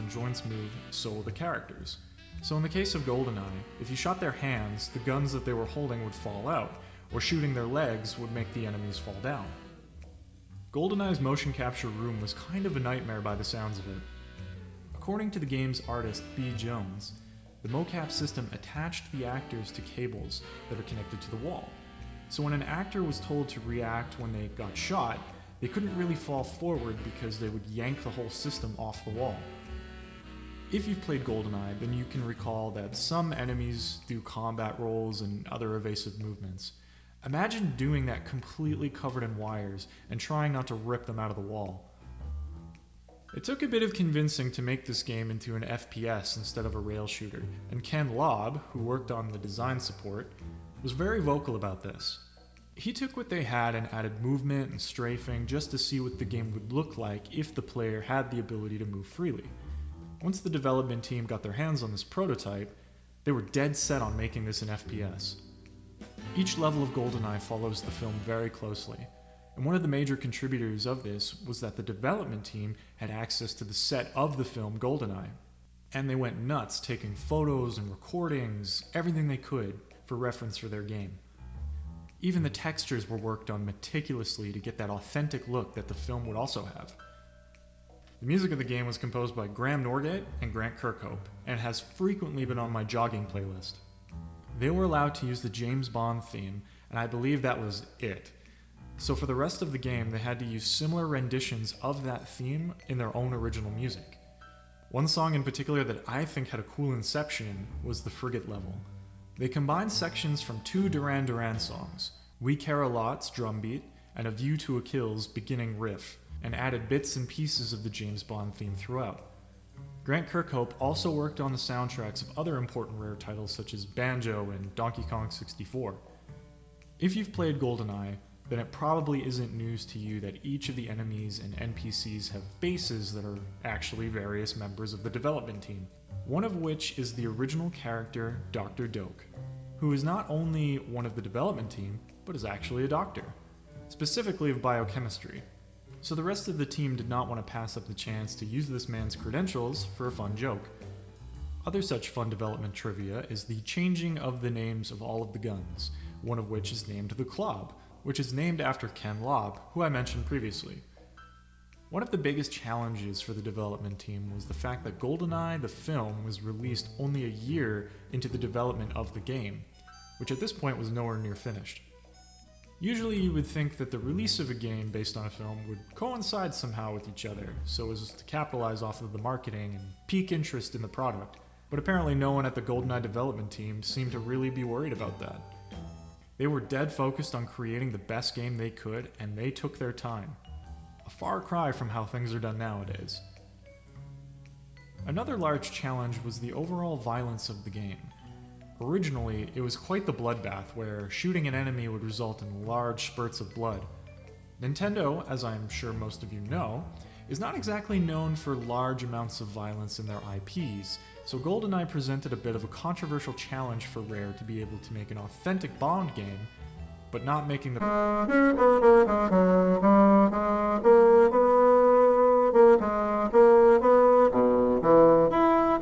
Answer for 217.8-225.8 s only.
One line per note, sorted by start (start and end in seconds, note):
217.80 218.27 G#3
218.27 218.52 C#4
218.57 218.80 B3
218.80 219.05 A#3
219.06 219.30 G#3
219.30 219.80 F#3
219.81 220.30 G3
220.30 220.80 G#3
220.82 221.30 A#3
221.30 222.52 B3
222.52 222.77 A#3
222.80 223.30 G#3
223.32 223.80 A#3
223.80 224.30 B3
224.31 224.81 B2
224.81 225.30 E3
225.30 225.80 E4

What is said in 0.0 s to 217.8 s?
and joints move, so will the characters. So in the case of GoldenEye, if you shot their hands, the guns that they were holding would fall out, or shooting their legs would make the enemies fall down. GoldenEye's motion capture room was kind of a nightmare by the sounds of it. According to the game's artist B. Jones, the mocap system attached the actors to cables that are connected to the wall. So when an actor was told to react when they got shot, they couldn't really fall forward because they would yank the whole system off the wall. If you've played GoldenEye, then you can recall that some enemies do combat rolls and other evasive movements. Imagine doing that completely covered in wires and trying not to rip them out of the wall. It took a bit of convincing to make this game into an FPS instead of a rail shooter, and Ken Lobb, who worked on the design support, was very vocal about this. He took what they had and added movement and strafing just to see what the game would look like if the player had the ability to move freely. Once the development team got their hands on this prototype, they were dead set on making this an FPS. Each level of GoldenEye follows the film very closely, and one of the major contributors of this was that the development team had access to the set of the film GoldenEye. And they went nuts taking photos and recordings, everything they could, for reference for their game. Even the textures were worked on meticulously to get that authentic look that the film would also have. The music of the game was composed by Graham Norgate and Grant Kirkhope, and has frequently been on my jogging playlist. They were allowed to use the James Bond theme, and I believe that was it. So for the rest of the game, they had to use similar renditions of that theme in their own original music. One song in particular that I think had a cool inception was the Frigate level. They combined sections from two Duran Duran songs, We Care a Lot's drum beat and A View to a Kill's beginning riff, and added bits and pieces of the James Bond theme throughout. Grant Kirkhope also worked on the soundtracks of other important Rare titles such as Banjo and Donkey Kong 64. If you've played GoldenEye, then it probably isn't news to you that each of the enemies and NPCs have bases that are actually various members of the development team. One of which is the original character, Dr. Doak, who is not only one of the development team, but is actually a doctor, specifically of biochemistry. So the rest of the team did not want to pass up the chance to use this man's credentials for a fun joke. Other such fun development trivia is the changing of the names of all of the guns, one of which is named the Klobb, which is named after Ken Lobb, who I mentioned previously. One of the biggest challenges for the development team was the fact that GoldenEye, the film, was released only a year into the development of the game, which at this point was nowhere near finished. Usually, you would think that the release of a game based on a film would coincide somehow with each other, so as to capitalize off of the marketing and peak interest in the product. But apparently, no one at the GoldenEye development team seemed to really be worried about that. They were dead focused on creating the best game they could, and they took their time. A far cry from how things are done nowadays. Another large challenge was the overall violence of the game. Originally, it was quite the bloodbath where shooting an enemy would result in large spurts of blood. Nintendo, as I'm sure most of you know, is not exactly known for large amounts of violence in their IPs, so GoldenEye presented a bit of a controversial challenge for Rare to be able to make an authentic Bond game, but not making the